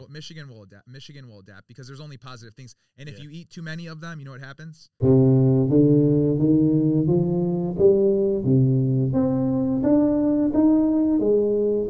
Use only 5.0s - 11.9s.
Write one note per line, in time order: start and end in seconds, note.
5.01 5.69 C3
5.69 6.38 D3
6.38 7.07 D#3
7.07 7.76 F3
7.78 8.44 G3
8.44 9.13 C3
9.13 9.82 C4
9.83 10.52 D4
10.54 11.19 D#4
11.19 11.88 G#3